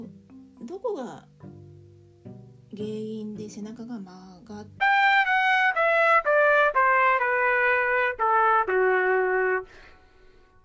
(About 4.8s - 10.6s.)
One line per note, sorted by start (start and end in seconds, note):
4.80 5.25 G5
5.25 5.73 F#5
5.75 6.23 E5
6.25 6.73 D5
6.74 7.19 C5
7.19 8.16 B4
8.19 8.67 A4
8.68 9.64 F#4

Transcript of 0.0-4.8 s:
どこが原因で背中が曲が